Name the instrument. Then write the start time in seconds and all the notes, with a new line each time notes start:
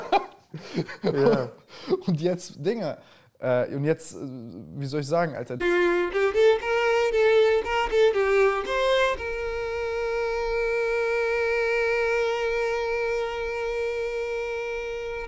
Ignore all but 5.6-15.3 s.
violin
5.60 F4
6.12 G4
6.33 A4
6.61 A#4
7.11 A4
7.64 A#4
7.90 A4
8.13 G4
8.65 C5
9.17 A#4